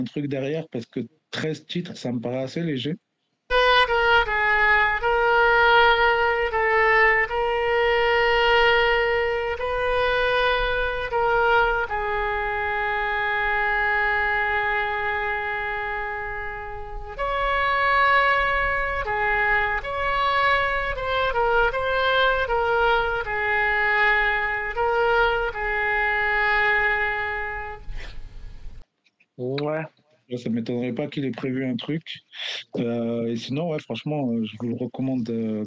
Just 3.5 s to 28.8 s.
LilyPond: \new Staff \with { instrumentName = "oboe" } { \time 4/4 \tempo 4 = 79 b'8 ais'8 gis'4 ais'2 | a'4 ais'2. | b'2 ais'4 gis'4~ | gis'1~ |
gis'2 cis''2~ | cis''8 gis'4 cis''4. c''8 ais'8 | c''4 ais'4 gis'2 | ais'4 gis'2. | }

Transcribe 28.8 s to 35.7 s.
Ouais. Ça m'étonnerait pas qu'il ait prévu un truc. Euh, et sinon, ouais, franchement, euh, je vous le recommande euh,